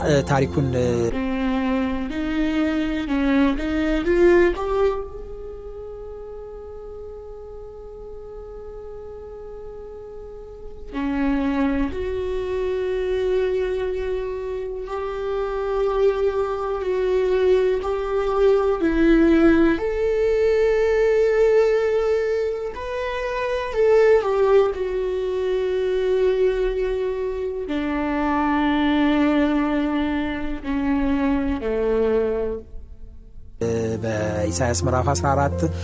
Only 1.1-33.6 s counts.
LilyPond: \new Staff \with { instrumentName = "viola" } { \time 4/4 \tempo 4 = 61 c'4 dis'4 cis'8 dis'8 f'8 g'8 | gis'1~ | gis'2 cis'4 fis'4~ | fis'2 g'2 |
fis'4 g'4 e'4 a'4~ | a'2 b'4 a'8 g'8 | fis'2. d'4~ | d'2 cis'4 a4 | }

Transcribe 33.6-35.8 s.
በኢሳያስ ምዕራፍ 14